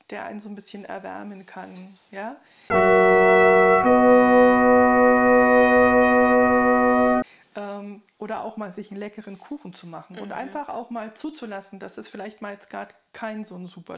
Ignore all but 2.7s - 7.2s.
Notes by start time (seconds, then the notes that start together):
2.70 F#3 F#4 A#4 E5
3.82 B3 B4 D#5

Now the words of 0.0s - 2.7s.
der einen so ein bisschen erwärmen kann, ja.